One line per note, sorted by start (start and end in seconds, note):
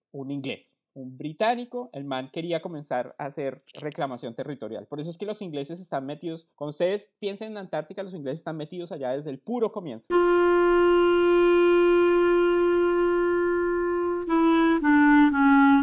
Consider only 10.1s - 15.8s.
10.10 14.27 F4
14.27 14.79 E4
14.80 15.31 D4
15.31 15.82 C#4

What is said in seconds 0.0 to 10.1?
un inglés, un británico. El man quería comenzar a hacer reclamación territorial. Por eso es que los ingleses están metidos, cuando ustedes piensen en Antártica, los ingleses están metidos allá desde el puro comienzo.